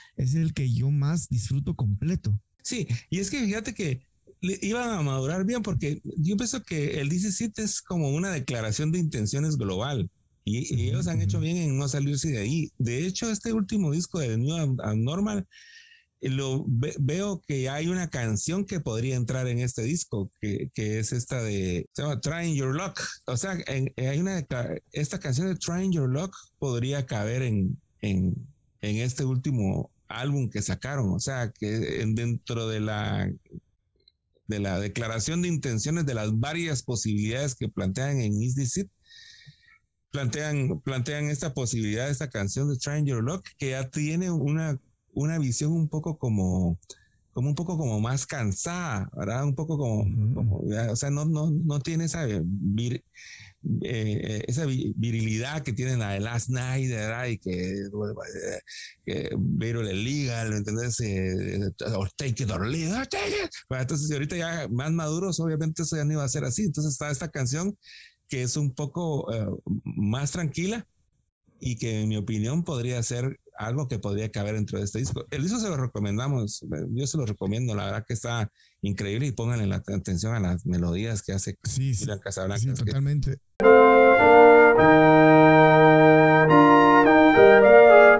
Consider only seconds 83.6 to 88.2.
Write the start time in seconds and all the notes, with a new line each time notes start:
83.60 A3 C4 C5 F5
84.17 A#3 D4 A#4
84.76 D#3 D#4 G5
86.47 D4 F4 A#5
87.04 D#4 G5
87.33 G3 A#4 D#5
87.61 A#3 D5 F5
87.89 G#4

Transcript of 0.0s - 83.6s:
es el que yo más disfruto completo. Sí, y es que fíjate que iban a madurar bien porque yo pienso que el 17 es como una declaración de intenciones global. Y, ellos han hecho bien en no salirse de ahí. De hecho, este último disco de New Abnormal lo veo que hay una canción que podría entrar en este disco, que, que es esta de, se llama Trying Your Luck. O sea, hay una, esta canción de Trying Your Luck podría caber en, en, en este último álbum que sacaron. O sea, que dentro de la, de la declaración de intenciones de las varias posibilidades que plantean en Is This It, plantean, plantean esta posibilidad, esta canción de Trying Your Luck, que ya tiene una una visión un poco como, como un poco como más cansada, ¿verdad? Un poco como, o sea, no, no, no tiene esa, vir, eh, esa virilidad que tiene la de Last Night, ¿verdad? Y que, que Vero le liga, ¿me entiendes? Eh, or take it or leave, entonces, ahorita ya más maduros, obviamente eso ya no iba a ser así. Entonces está esta canción que es un poco eh, más tranquila y que en mi opinión podría ser algo que podría caber dentro de este disco. El disco se lo recomendamos, yo se lo recomiendo, la verdad que está increíble y pónganle la atención a las melodías que hace sí, sí, Sí, totalmente.